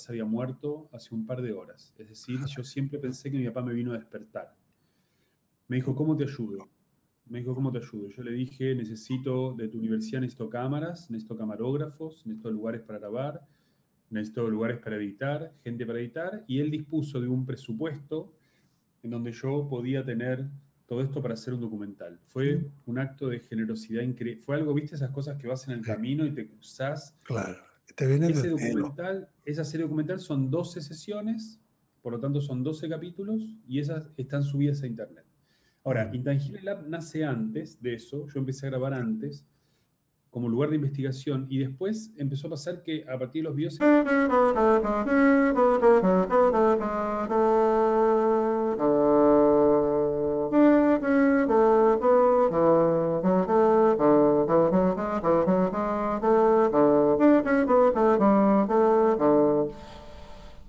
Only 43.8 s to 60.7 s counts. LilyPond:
\new Staff \with { instrumentName = "bassoon" } { \time 4/4 \tempo 4 = 121 d'8 cis'8 b8 a8 gis8 cis'4 b8 | ais8 fis8 b8 a8 gis4 a4~ | a2 d2~ | d4. d'4 cis'4 a8~ |
a8 b4 e4. fis8 a8~ | a8 d4 e8 fis8 gis8 e8 fis8 | gis4 a4 d4 d'8 cis'8 | b8 a8 g4 a4 d4 | }